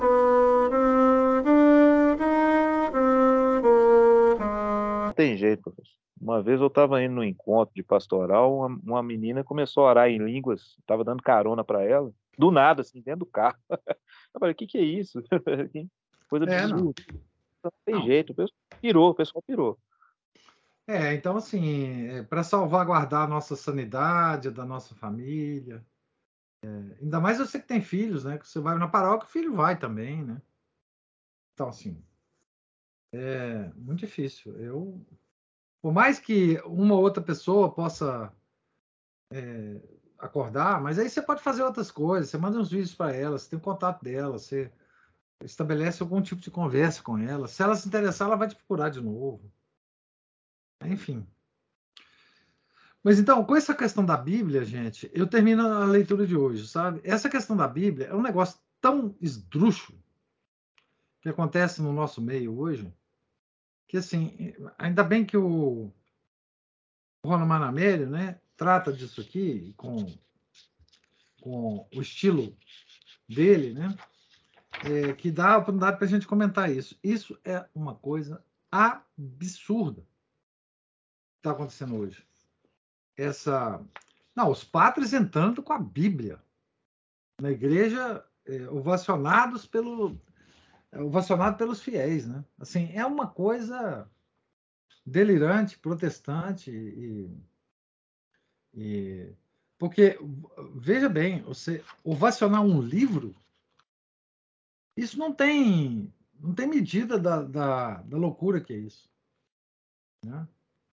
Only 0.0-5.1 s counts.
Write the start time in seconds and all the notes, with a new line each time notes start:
0.00 B3
0.70 C4
1.43 D4
2.18 D#4
2.92 C4
3.62 A#3
4.39 G#3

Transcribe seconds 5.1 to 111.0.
tem jeito, professor. Uma vez eu estava indo no encontro de pastoral, uma, uma menina começou a orar em línguas, estava dando carona para ela, do nada, assim, dentro do carro. Eu falei, o que, que é isso? Coisa de é, não. não tem não. jeito, o pessoal pirou, o pessoal pirou. É, então, assim, é, para salvaguardar a nossa sanidade, da nossa família. É, ainda mais você que tem filhos, né? Que você vai na paróquia, o filho vai também, né? Então, assim, É muito difícil. Eu, por mais que uma outra pessoa possa é, acordar, mas aí você pode fazer outras coisas. Você manda uns vídeos para ela, você tem o contato dela, você estabelece algum tipo de conversa com ela. Se ela se interessar, ela vai te procurar de novo. Enfim. Mas então, com essa questão da Bíblia, gente, eu termino a leitura de hoje, sabe? Essa questão da Bíblia é um negócio tão esdrúxulo que acontece no nosso meio hoje, que assim, ainda bem que o, Ronald Manamério, né, trata disso aqui com, com o estilo dele, né, é, que dá a oportunidade para a gente comentar isso. Isso é uma coisa absurda está acontecendo hoje. Essa, não, os padres entrando com a Bíblia na igreja, é, ovacionados pelo é, ovacionado pelos fiéis, né? Assim, é uma coisa delirante, protestante e, e porque veja bem, você ovacionar um livro, isso não tem não tem medida da, da, da loucura que é isso, né?